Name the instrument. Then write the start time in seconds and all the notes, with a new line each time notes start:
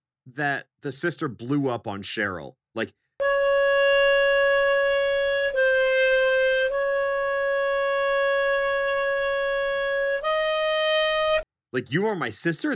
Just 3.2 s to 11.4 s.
clarinet
3.20 C#5
5.54 C5
6.70 C#5
10.22 D#5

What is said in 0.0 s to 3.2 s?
that the sister blew up on Cheryl. Like,